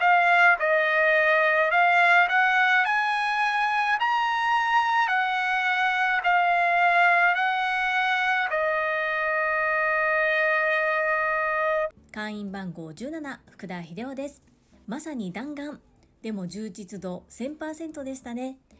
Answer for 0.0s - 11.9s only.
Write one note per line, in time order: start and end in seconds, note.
0.00 0.57 F5
0.59 1.71 D#5
1.71 2.27 F5
2.28 2.85 F#5
2.85 3.98 G#5
3.99 5.07 A#5
5.07 6.21 F#5
6.23 7.34 F5
7.34 8.48 F#5
8.50 11.89 D#5